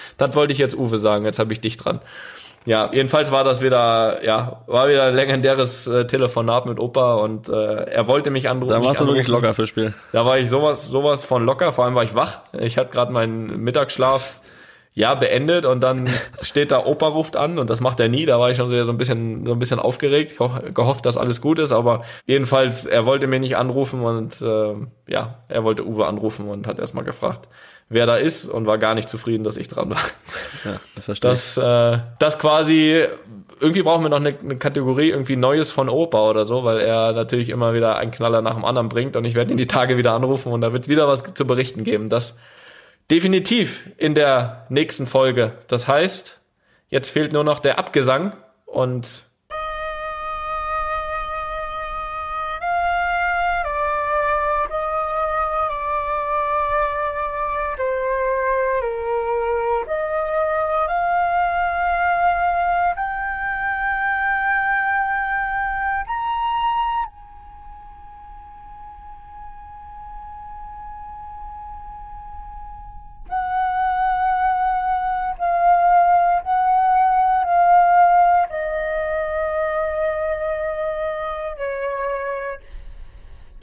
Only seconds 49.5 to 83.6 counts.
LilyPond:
\new Staff \with { instrumentName = "flute" } { \time 4/4 \tempo 4 = 58 dis''2. f''4 | d''4 dis''4 d''2 | c''4 ais'4 dis''4 f''4~ | f''4 g''2. |
ais''4 gis''2.~ | gis''2. fis''4~ | fis''4 f''4 fis''4 f''4 | dis''2. cis''4 | }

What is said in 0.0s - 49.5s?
Das wollte ich jetzt Uwe sagen, jetzt habe ich dich dran. Ja, jedenfalls war das wieder, ja, war wieder ein legendäres äh, Telefonat mit Opa und äh, er wollte mich anrufen. Da warst du anrufen. wirklich locker fürs Spiel. Da war ich sowas, sowas von locker, vor allem war ich wach. Ich hatte gerade meinen Mittagsschlaf ja beendet und dann steht da Opa ruft an und das macht er nie. Da war ich schon so ein bisschen so ein bisschen aufgeregt, ich ho gehofft, dass alles gut ist, aber jedenfalls er wollte mir nicht anrufen und äh, ja, er wollte Uwe anrufen und hat erstmal gefragt, wer da ist und war gar nicht zufrieden, dass ich dran war. Ja, das verstehe Das, äh, das quasi, irgendwie brauchen wir noch eine, eine Kategorie, irgendwie Neues von Opa oder so, weil er natürlich immer wieder einen Knaller nach dem anderen bringt und ich werde ihn die Tage wieder anrufen und da wird wieder was zu berichten geben. Das definitiv in der nächsten Folge. Das heißt, jetzt fehlt nur noch der Abgesang und